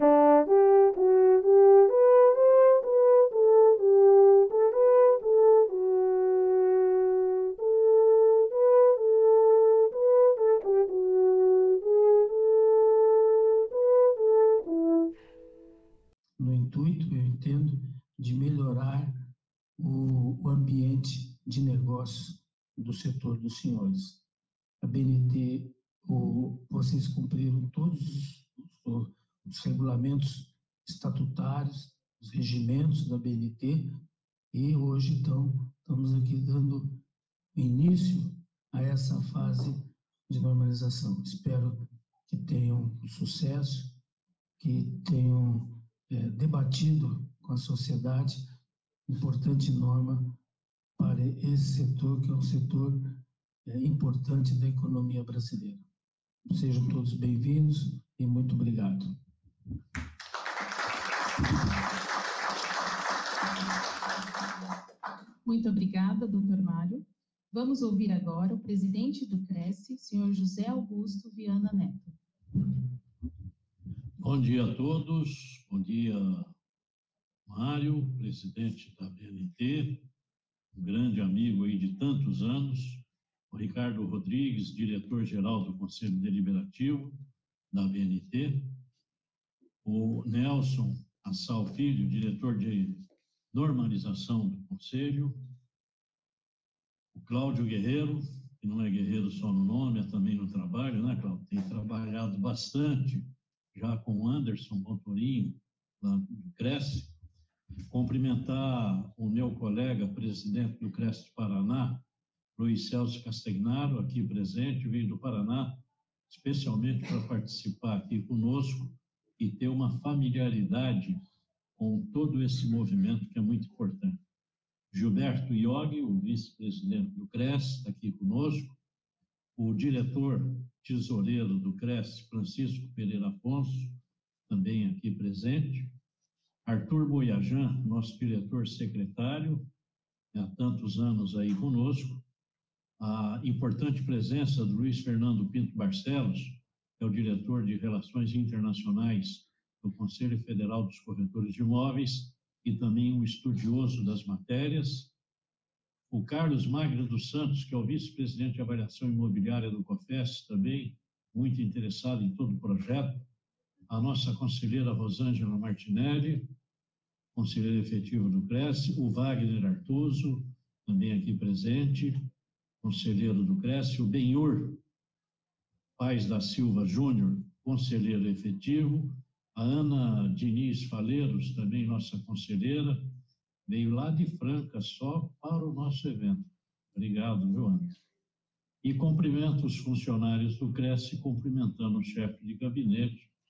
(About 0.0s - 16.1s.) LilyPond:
\new Staff \with { instrumentName = "horn" } { \time 4/4 \tempo 4 = 127 d'4 g'4 fis'4 g'4 | b'4 c''4 b'4 a'4 | g'4. a'8 b'4 a'4 | fis'1 |
a'2 b'4 a'4~ | a'4 b'4 a'8 g'8 fis'4~ | fis'4 gis'4 a'2~ | a'4 b'4 a'4 e'4 | }